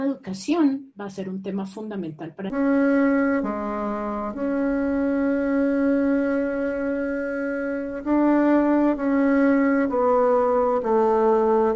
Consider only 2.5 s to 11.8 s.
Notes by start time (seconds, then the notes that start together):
2.50 C#4
3.42 G#3
4.34 C#4
8.03 D4
8.96 C#4
9.88 B3
10.82 A3